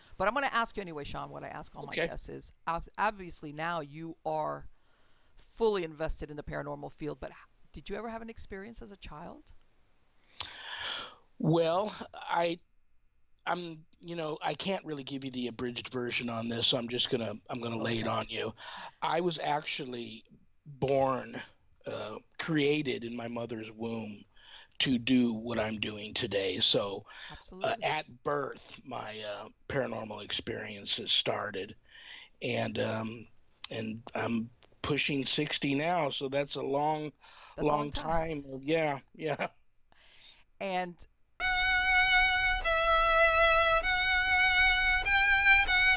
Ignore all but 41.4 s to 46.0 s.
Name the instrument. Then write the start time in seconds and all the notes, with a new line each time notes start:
violin
41.40 F#5
42.64 E5
43.82 F#5
45.05 G5
45.67 F#5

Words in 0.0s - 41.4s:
But I'm going to ask you anyway, Sean. What I ask all Okay. my guests is obviously now you are fully invested in the paranormal field, but did you ever have an experience as a child? Well, I, I'm, you know, I can't really give you the abridged version on this, so I'm just gonna, I'm gonna lay it on you. I was actually born, uh, created in my mother's womb to do what I'm doing today. So, uh, at birth, my uh, paranormal experiences started, and um, and I'm pushing 60 now, so that's a long, That's a long long time. time. Yeah, yeah. And